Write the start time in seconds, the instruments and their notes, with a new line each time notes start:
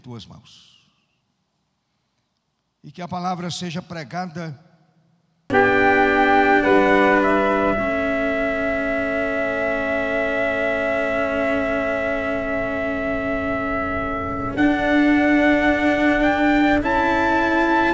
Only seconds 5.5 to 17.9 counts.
5.50 tuba B3, cello D4, saxophone G4, trumpet G5
6.62 tuba G3, saxophone B4, trumpet F#5
7.22 trumpet E5
7.75 tuba A3, cello C#4, saxophone A4
14.56 tuba D4, cello D4, trumpet F#5
16.21 trumpet G5
16.82 tuba C#4, cello E4, trumpet A5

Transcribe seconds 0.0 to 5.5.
tuas mãos. E que a palavra seja pregada